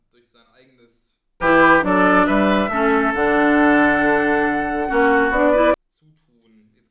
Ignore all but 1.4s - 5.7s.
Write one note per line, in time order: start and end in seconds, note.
1.40 1.83 E3
1.40 1.81 E4
1.40 1.84 G4
1.40 1.82 B4
1.81 2.26 F#3
1.81 2.68 D4
1.81 2.26 A4
1.81 2.26 D5
2.26 2.69 G3
2.26 2.70 B4
2.26 3.13 E5
2.69 3.12 A3
2.69 3.15 C#4
2.69 4.87 A4
3.14 4.89 D3
3.14 4.87 D4
3.14 5.31 F#5
4.87 5.30 A#3
4.87 5.31 C#4
4.87 5.52 F#4
5.30 5.73 B3
5.30 5.55 D4
5.30 5.74 D5
5.52 5.74 E4
5.52 5.73 B4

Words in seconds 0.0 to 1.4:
durch sein eigenes